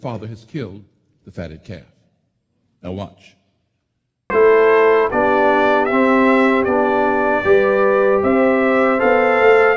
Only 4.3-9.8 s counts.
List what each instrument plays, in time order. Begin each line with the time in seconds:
4.30 tuba A3, trombone E4, horn A4, trumpet C5
5.10 tuba B3, trombone D4, horn G4, trumpet D5
5.85 trombone C4, tuba C4, trumpet E5
6.64 tuba B3, trombone D4, trumpet D5
7.44 tuba G3, trombone G4, horn B4
8.22 tuba C4, horn C5, trumpet E5
8.98 tuba B3, trombone A4, trumpet F5
9.40 tuba A3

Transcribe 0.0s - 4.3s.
father has killed the fatted calf. Now watch.